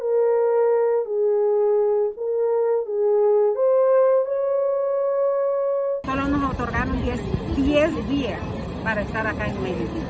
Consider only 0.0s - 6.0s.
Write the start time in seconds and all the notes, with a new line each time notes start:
0.00 A#4
1.05 G#4
2.17 A#4
2.85 G#4
3.55 C5
4.25 C#5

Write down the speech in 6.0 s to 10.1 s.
solo nos otorgaron 10, 10 días para estar acá en México.